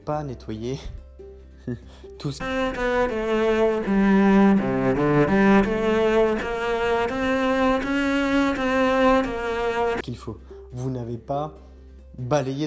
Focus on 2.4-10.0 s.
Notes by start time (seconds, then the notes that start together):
2.40 C4
2.75 B3
3.09 A3
3.86 G3
4.59 C3
4.95 D3
5.28 G3
5.64 A3
6.42 A#3
7.09 C4
7.83 C#4
8.56 C4
9.24 A#3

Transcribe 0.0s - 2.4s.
pas nettoyé tout ce